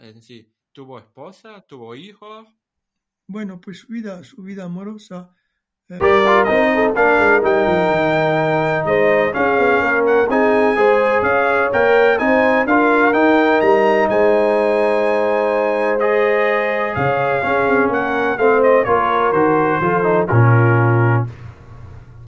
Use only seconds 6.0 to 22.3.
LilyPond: <<
  \new Staff \with { instrumentName = "trumpet" } { \time 4/4 \tempo 4 = 126 d''4 dis''4 f''4 g''4~ | g''2 dis''4 f''4~ | f''8 fis''8 gis''2 f''4 | g''4 gis''4 f''4 g''4 |
ais''4 gis''2.~ | gis''4 dis''2 f''4~ | f''4 fis''4 f''8 dis''8 cis''4 | c''2 ais'2 | }
  \new Staff \with { instrumentName = "horn" } { \time 4/4 ais'4. a'8 ais'2~ | ais'2 c''4 gis'4 | ais'4 gis'4 c''4 cis''4~ | cis''4 c''4 ais'2~ |
ais'4 c''2.~ | c''2. cis''4 | gis'4 ais'4 c''4 ais'4~ | ais'4 a'4 f'2 | }
  \new Staff \with { instrumentName = "trombone" } { \time 4/4 g'8 f'8 dis'4 d'4 dis'4~ | dis'2. cis'4~ | cis'4 dis'4 gis'2 | ais'4 dis'4 f'4 dis'4~ |
dis'1~ | dis'4 gis'2. | cis'2 c'4 f'4 | fis'4 f'8 dis'8 cis'2 | }
  \new Staff \with { instrumentName = "tuba" } { \time 4/4 g4 c'4 ais8 gis8 g8 f8 | dis2 gis4 cis'8 b8 | ais4 c'4 gis4 cis'4 | ais4 c'4 d'4 dis'4 |
g4 gis2.~ | gis2. cis4 | cis'8 c'8 ais4 a4 ais4 | dis4 f4 ais,2 | }
>>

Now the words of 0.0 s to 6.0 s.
Es decir, ¿tuvo esposa? ¿Tuvo hijos? Bueno, pues su vida, su vida amorosa